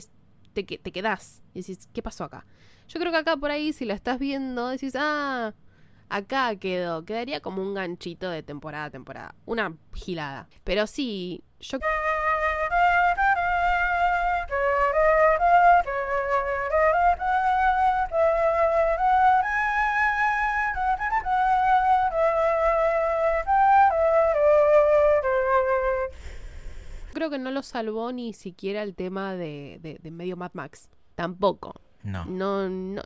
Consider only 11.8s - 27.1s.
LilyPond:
\new Staff \with { instrumentName = "flute" } { \time 4/4 \tempo 4 = 134 dis''2 f''4 g''8 f''8~ | f''2 cis''4 dis''4 | f''4 cis''2 dis''8 f''8 | fis''2 e''2 |
fis''4 gis''2. | fis''8 gis''16 a''16 fis''2 e''4~ | e''2 g''4 e''4 | d''2 c''2 | }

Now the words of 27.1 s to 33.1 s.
creo que no lo salvó ni siquiera el tema de, de, medio Mad Max. Tampoco. No. No, no.